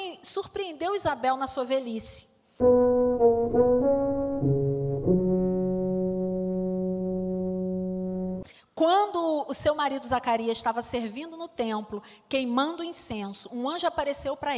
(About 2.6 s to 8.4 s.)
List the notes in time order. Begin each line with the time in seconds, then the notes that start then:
2.60 B3
3.19 A#3
3.53 B3
3.80 C#4
4.41 C#3
5.06 F#3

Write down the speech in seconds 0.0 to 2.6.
surpreendeu Isabel na sua velhice.